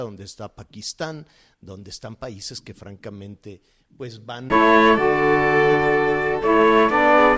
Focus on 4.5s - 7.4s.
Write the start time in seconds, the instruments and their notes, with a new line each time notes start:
4.50 cello A3, saxophone E4, violin A4, trumpet C#5
4.96 cello D3, saxophone F#4, trumpet D5
6.42 cello A3, saxophone E4, trumpet C#5
6.89 cello B3, saxophone D4, trumpet D5
7.14 violin G#4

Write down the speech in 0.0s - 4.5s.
donde está Pakistán, donde están países que francamente pues van